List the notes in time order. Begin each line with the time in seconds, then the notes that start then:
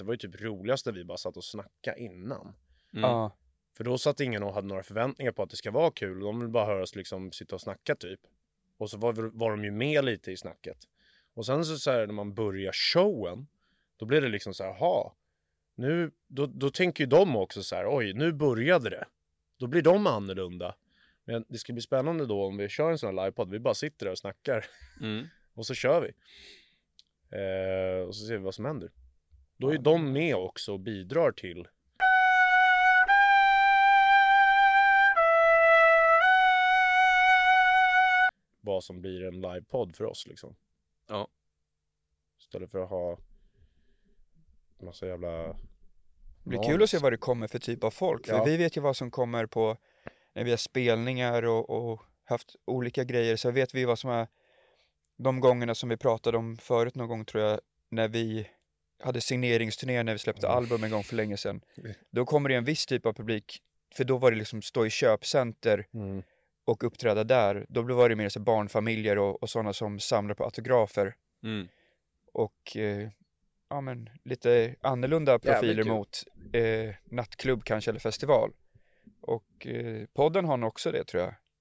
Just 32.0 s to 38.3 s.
32.00 F#5
33.07 G5
35.15 E5
36.21 F#5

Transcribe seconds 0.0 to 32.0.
det var ju typ roligaste vi bara satt och snackade innan. Ja. För då satt ingen och hade några förväntningar på att det ska vara kul. De vill bara höra oss liksom sitta och snacka typ. Och så var, var de ju med lite i snacket. Och sen så, så här, när man börjar showen, då blir det liksom så här, ha. Nu, då, då tänker ju de också så här, oj, nu började det. Då blir de annorlunda. Men det ska bli spännande då om vi kör en sån här livepodd. Vi bara sitter där och snackar. Mm. Och så kör vi. Eh, och så ser vi vad som händer. Då är ju de med också och bidrar till